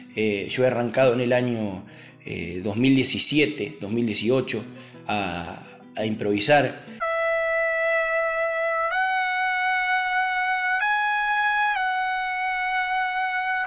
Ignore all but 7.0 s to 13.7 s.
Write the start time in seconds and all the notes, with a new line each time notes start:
7.00 E5
8.90 F#5
10.80 G#5
11.75 F#5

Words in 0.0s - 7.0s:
yo he arrancado en el año 2017, eh, 2018 a, improvisar.